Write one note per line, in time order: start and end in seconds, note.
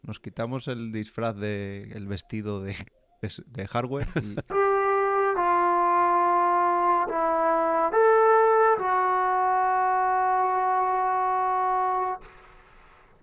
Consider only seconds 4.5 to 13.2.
4.50 5.36 G4
5.36 7.07 F4
7.08 7.92 E4
7.92 8.77 A4
8.78 12.21 F#4